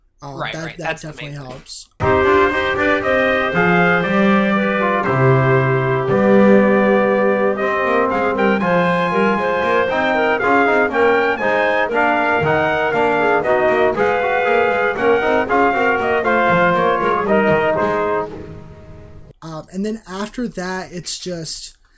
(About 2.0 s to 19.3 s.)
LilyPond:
<<
  \new Staff \with { instrumentName = "trumpet" } { \time 4/4 \tempo 4 = 118 c''4. d''8 dis''4 f''4 | d''2 c''2 | d''2. dis''4 | f''8 g''8 gis''2~ gis''8 g''8~ |
g''8 f''4 g''4 gis''4 f''8~ | f''8 fis''4 f''4 dis''4 f''8~ | f''4. fis''4 f''4 dis''8 | f''4 cis''4 dis''4 c''4 | }
  \new Staff \with { instrumentName = "clarinet" } { \time 4/4 g'4 c''8 b'8 c''2~ | c''4 b'4 g'2~ | g'1 | gis'8 ais'8 c''4 ais'8 c''4. |
ais'8 gis'4 ais'4 c''4 ais'8~ | ais'2 gis'8 fis'4 b'8~ | b'4. ais'4 gis'8 ais'4 | c''4. ais'16 gis'16 ais'4 gis'4 | }
  \new Staff \with { instrumentName = "trombone" } { \time 4/4 dis'8 f'8 g'2 gis'4 | g'4. f'8 e'2 | b2. c'4~ | c'4 f'2~ f'8 dis'8~ |
dis'8 f'8 dis'8 cis'4 dis'4 d'8~ | d'8 dis'4 d'4 dis'4 gis'8 | fis'8 gis'4 cis'8 dis'8 f'8 fis'4 | f'2 dis'2 | }
  \new Staff \with { instrumentName = "double bass" } { \time 4/4 c'8 d'8 dis'8 d'8 c'4 f4 | g2 c2 | g2. c'8 ais8 | gis8 g8 f4 g8 gis8 ais8 c'8~ |
c'8 cis'8 c'8 ais4 gis4 ais8~ | ais8 dis4 ais4 b8 ais8 gis8~ | gis8 ais8 gis8 ais8 c'8 cis'8 c'8 ais8 | a8 f8 ais8 gis8 g8 dis8 gis4 | }
>>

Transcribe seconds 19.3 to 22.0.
Um, and then after that, it's just